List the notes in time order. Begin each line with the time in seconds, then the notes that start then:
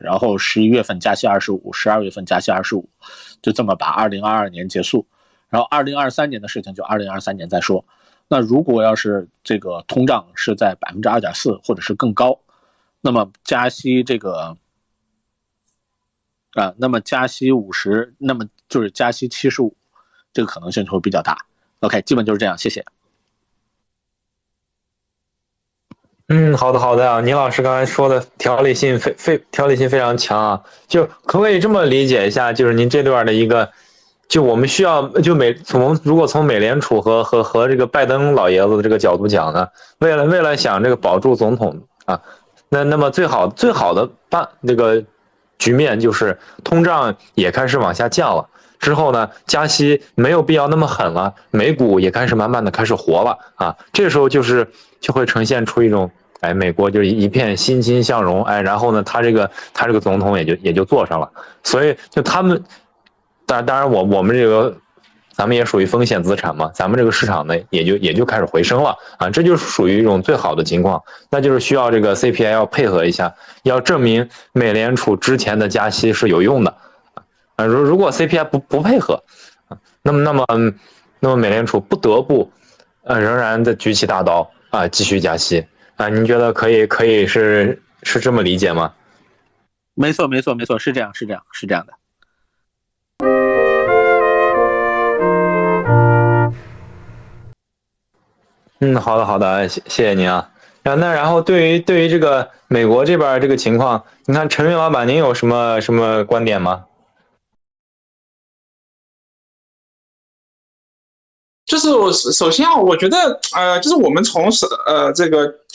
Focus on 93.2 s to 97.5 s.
93.20 C4 G4 C5 D#5
93.54 A#3
93.86 A3 F4 F5
94.20 D#5
94.53 A#3 D5
94.88 A#4
95.16 F3 D#4 C5
95.51 A4
95.84 A#2 D4 F4 A#4